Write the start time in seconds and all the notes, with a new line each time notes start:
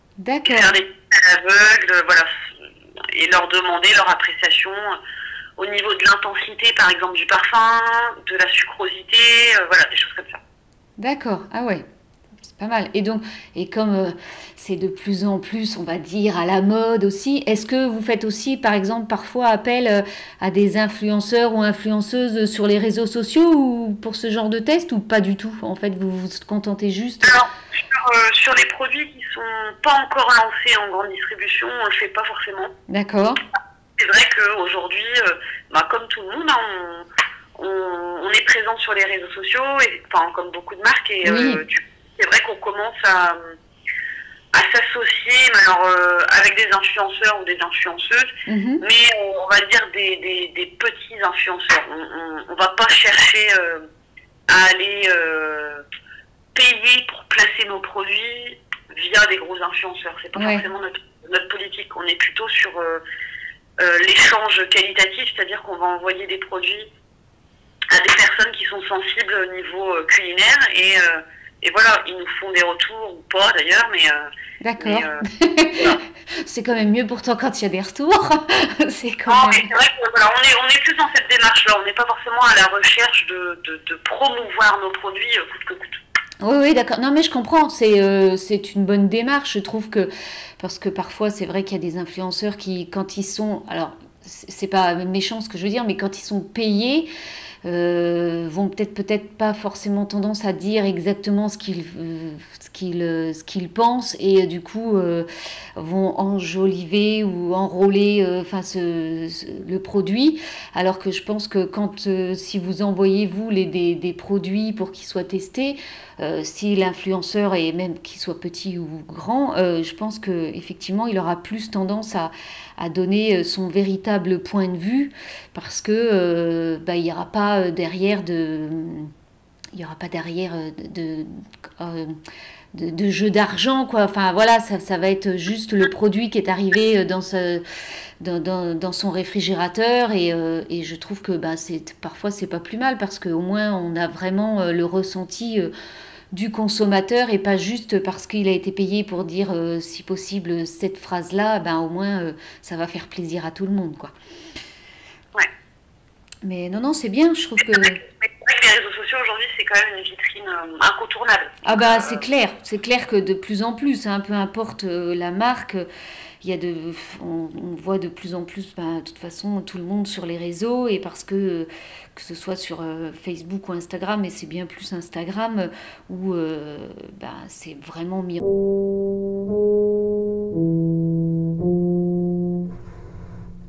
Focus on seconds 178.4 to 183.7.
178.40 G3
179.47 G#3
180.52 E3
181.59 F3